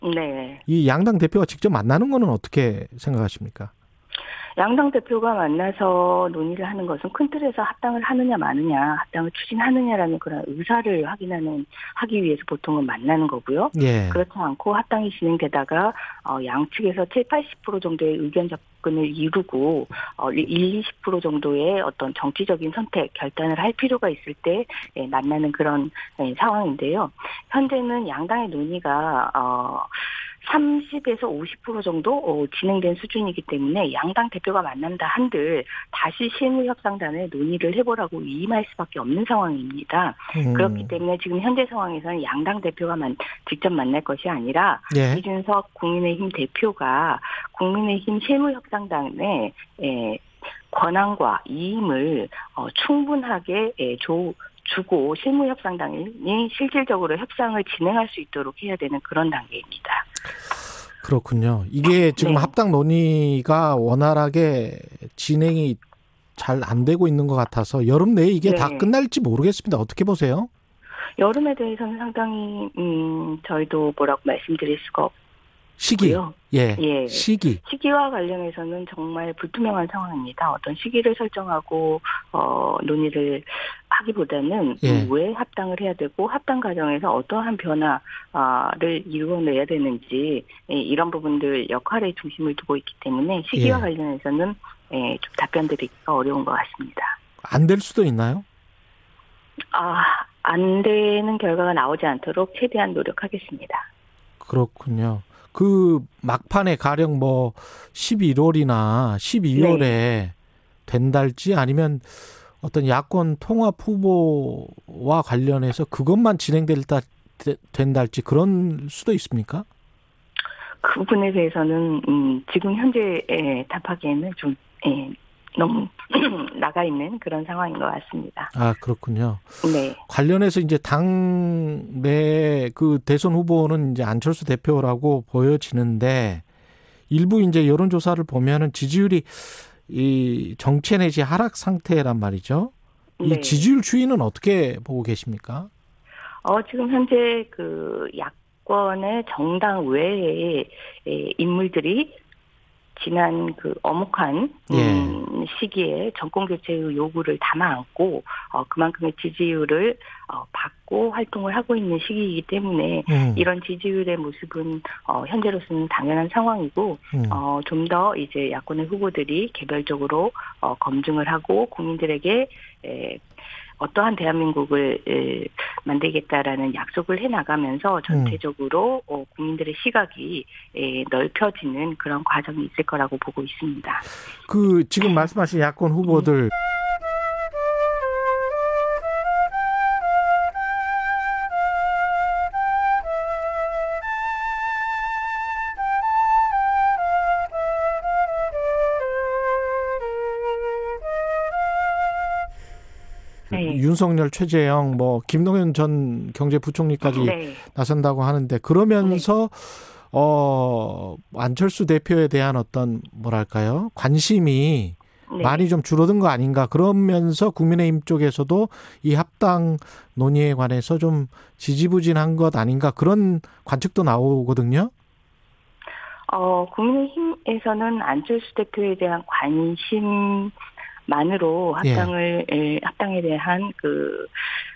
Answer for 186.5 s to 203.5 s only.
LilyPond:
\new Staff \with { instrumentName = "flute" } { \time 4/4 \tempo 4 = 120 f''4 e''4 d''4 c''4 | d''4 e''8 f''8 g''4 f''4 | g''2 f''2 | g''4 e''2 a''4~ |
a''2~ a''8 g''8 a''4 | g''4 f''4 e''4 f''8 e''8 | d''4 c''2 ais'4~ | ais'4 dis''4 f''2 | }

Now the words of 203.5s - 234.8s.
네. 윤석열, 최재형, 뭐 김동연 전 경제부총리까지 네, 나선다고 하는데 그러면서 어 안철수 대표에 대한 어떤 뭐랄까요 관심이 네. 많이 좀 줄어든 거 아닌가 그러면서 국민의힘 쪽에서도 이 합당 논의에 관해서 좀 지지부진한 것 아닌가 그런 관측도 나오거든요. 어, 국민의힘에서는 안철수 대표에 대한 관심만으로 예. 합당을, 에, 합당에 대한 그,